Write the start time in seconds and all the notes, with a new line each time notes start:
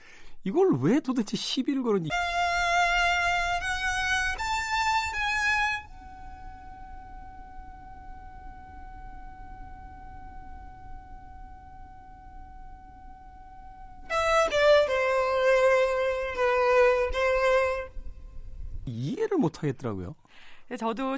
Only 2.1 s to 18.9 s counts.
2.10 F5
3.60 F#5
4.38 A5
5.13 G#5
5.86 F#5
14.10 E5
14.51 D5
14.87 C5
16.35 B4
17.12 C5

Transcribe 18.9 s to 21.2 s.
이해를 못 하겠더라고요. 저도